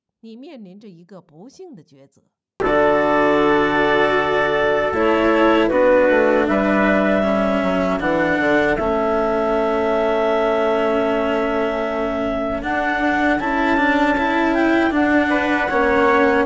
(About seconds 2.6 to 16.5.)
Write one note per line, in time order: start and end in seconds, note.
2.60 4.91 D3
2.60 5.69 A4
2.60 4.93 D5
2.67 4.93 F#4
4.92 5.69 A3
4.92 5.70 E4
4.92 5.68 C#5
5.68 6.09 B3
5.68 7.22 D4
5.68 6.46 F#4
5.68 6.44 B4
6.09 6.47 A3
6.46 7.63 G3
6.46 7.23 B4
6.46 7.99 E5
7.22 7.99 C#4
7.22 15.29 A4
7.63 7.99 F#3
7.99 8.38 E3
7.99 8.77 D4
7.99 8.76 F#5
8.39 8.77 D3
8.76 12.63 A3
8.76 12.62 C#4
8.76 12.61 E5
12.62 13.39 D4
12.62 13.39 F#5
13.39 14.91 C#4
13.39 13.77 E4
13.39 14.53 A5
13.77 14.16 D4
14.18 14.90 E4
14.53 14.92 G5
14.90 15.67 D4
14.90 15.68 D4
14.90 16.46 F#5
15.29 15.68 B4
15.68 16.46 A#3
15.68 16.46 C#4
15.68 16.45 C#5